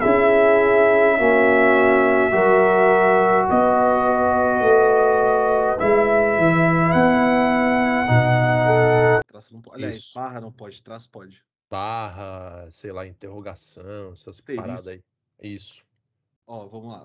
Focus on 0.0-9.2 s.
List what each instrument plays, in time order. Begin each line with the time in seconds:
0.00 tuba C#4, trombone E4, horn G#4, trumpet E5
1.18 tuba A#3, trombone C#4, horn F#4
2.31 tuba F#3, trombone F#4, horn A#4
3.46 tuba B3, horn B4, trumpet D#5
4.61 tuba A3
5.78 tuba G#3, trombone E4, trumpet E5
6.37 tuba E3
6.92 tuba B3, trumpet F#5
8.06 tuba B2, trombone D#4
8.65 horn A4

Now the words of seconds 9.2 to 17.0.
Traço não pode. Aliás, Isso. barra não pode, traço pode. Barra, sei lá, interrogação, essas Asterisco. paradas aí. Isso. Ó, vamos lá.